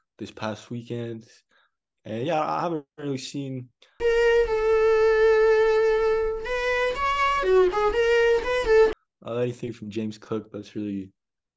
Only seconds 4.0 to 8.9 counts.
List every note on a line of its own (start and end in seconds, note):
4.00 4.47 A#4
4.47 6.45 A4
6.45 6.94 B4
6.95 7.43 C#5
7.43 7.68 F#4
7.72 7.93 G#4
7.93 8.43 A#4
8.43 8.65 B4
8.65 8.90 A4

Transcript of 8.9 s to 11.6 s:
uh, anything from James Cook that's really